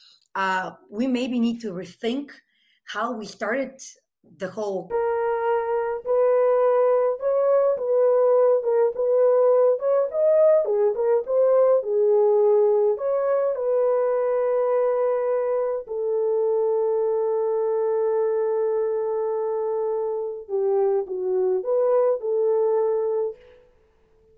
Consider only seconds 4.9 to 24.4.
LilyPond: \new Staff \with { instrumentName = "horn" } { \time 4/4 \tempo 4 = 104 ais'2 b'2 | cis''4 b'4. ais'8 b'4~ | b'8 cis''8 dis''4 gis'8 ais'8 c''4 | gis'2 cis''4 b'4~ |
b'2. a'4~ | a'1~ | a'2. g'4 | fis'4 b'4 a'2 | }